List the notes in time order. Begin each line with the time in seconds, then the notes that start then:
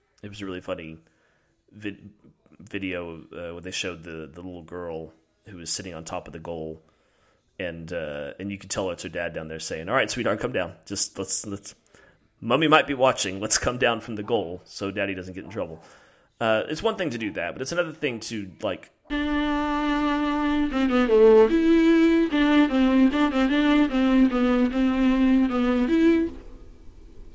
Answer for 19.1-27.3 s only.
19.10 D4
20.71 C4
20.89 B3
21.08 A3
21.49 E4
22.31 D4
22.69 C4
23.12 D4
23.31 C4
23.49 D4
23.89 C4
24.30 B3
24.71 C4
25.49 B3
25.88 E4